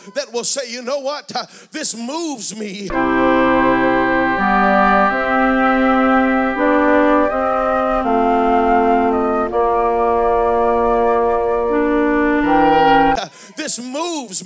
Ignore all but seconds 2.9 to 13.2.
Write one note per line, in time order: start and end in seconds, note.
2.90 4.36 C3
2.90 4.36 E4
2.90 8.05 G4
2.90 4.37 C5
4.36 5.10 G3
4.36 5.10 B3
4.36 5.10 D5
5.10 6.55 C4
5.10 6.56 E5
6.55 7.28 B3
6.55 7.28 D4
6.55 7.29 D5
7.29 8.03 C4
7.29 9.48 C4
7.29 8.02 D#5
8.03 9.50 A3
8.03 12.41 F4
8.03 9.11 F5
9.11 9.48 D#5
9.48 11.67 A#3
9.48 12.42 A#3
9.48 12.43 D5
11.69 12.78 D4
12.41 13.15 E3
12.41 13.15 A#4
12.41 13.15 G5
12.78 13.15 C#4